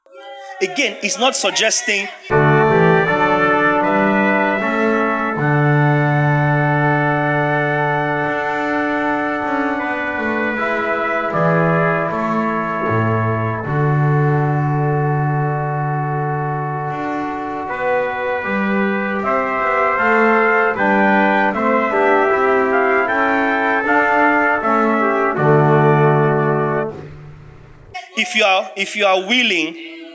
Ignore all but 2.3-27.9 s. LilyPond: <<
  \new Staff \with { instrumentName = "trumpet" } { \time 4/4 \tempo 4 = 78 d''2 e''2 | fis''1~ | fis''2~ fis''8. e''4 d''16~ | d''8. cis''2 d''4~ d''16~ |
d''1~ | d''2 e''4 f''4 | g''4 e''4. f''8 g''4 | f''4 e''4 d''2 | }
  \new Staff \with { instrumentName = "trumpet" } { \time 4/4 fis'8 g'8 a'4 b'4 a'4~ | a'1~ | a'4.~ a'16 b'2 gis'16~ | gis'8. a'2.~ a'16~ |
a'1 | b'2 c''2 | b'4 c''8 g'4. a'4~ | a'4. g'8 fis'2 | }
  \new Staff \with { instrumentName = "trombone" } { \time 4/4 a4 d'2 cis'4 | d'1~ | d'2~ d'8. e'4~ e'16~ | e'2~ e'8. fis'4~ fis'16~ |
fis'1~ | fis'4 g'2 a'4 | d'4 c'8 d'8 e'2 | d'4 cis'4 a2 | }
  \new Staff \with { instrumentName = "double bass" } { \time 4/4 d8 e8 fis4 g4 a4 | d2.~ d8. d'16~ | d'4~ d'16 cis'8 b8 a8 gis4 e16~ | e8. a4 a,4 d4~ d16~ |
d2. d'4 | b4 g4 c'8 b8 a4 | g4 a8 b8 c'4 cis'4 | d'4 a4 d2 | }
>>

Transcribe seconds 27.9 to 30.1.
if you are if you are willing,